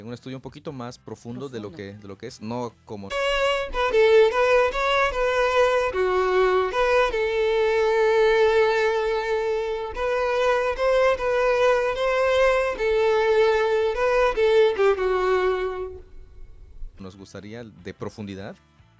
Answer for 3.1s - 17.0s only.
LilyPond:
\new Staff \with { instrumentName = "violin" } { \time 4/4 \tempo 4 = 149 cis''4. b'8 a'4 b'4 | cis''4 b'2 fis'4~ | fis'4 b'4 a'2~ | a'1~ |
a'4 b'2 c''4 | b'2 c''2 | a'2. b'4 | a'4 g'8 fis'2~ fis'8 | }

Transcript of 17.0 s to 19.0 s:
nos gustaría, de profundidad